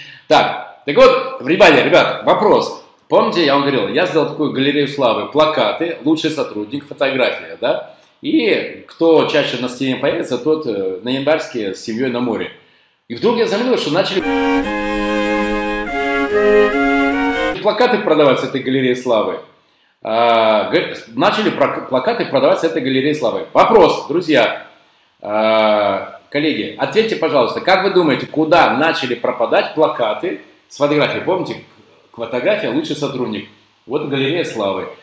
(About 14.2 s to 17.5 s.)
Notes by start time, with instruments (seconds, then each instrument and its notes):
14.20 cello A#3, viola C#4, violin A#4, trumpet G5
14.62 cello G#3, viola D#4, violin C5, trumpet G#5
15.86 cello C#4, viola C#4, violin G#4, trumpet F5
16.29 viola G#3, cello C4, trumpet D#5
16.72 viola C#4, cello C#4, trumpet F5
17.11 cello A#3, violin A#4, trumpet F#5
17.33 viola D#4, violin C5